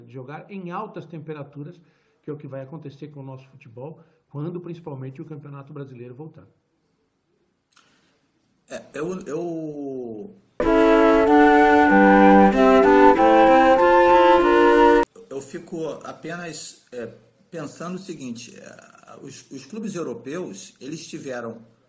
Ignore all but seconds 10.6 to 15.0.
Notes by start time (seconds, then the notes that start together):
10.60 C#4 E4 A4 E5
11.26 D4 F#5
11.88 G3 B4 G5
12.51 C4 G4 E5
12.82 B3 D4 A5
13.12 A3 E4 C5 G5
13.47 C4
13.76 F4 A5
14.11 E4
14.41 D4 A#4 A#5